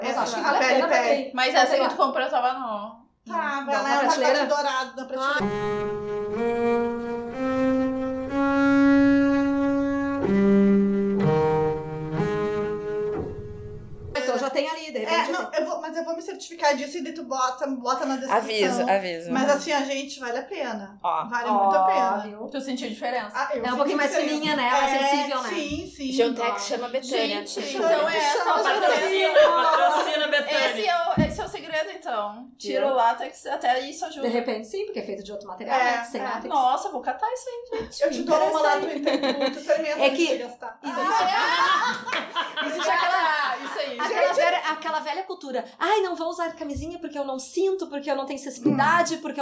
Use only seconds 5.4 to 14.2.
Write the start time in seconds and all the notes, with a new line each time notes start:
5.40 G#3
6.36 A#3
7.33 C4
8.29 C#4
10.25 G3
11.23 D#3
12.17 G#3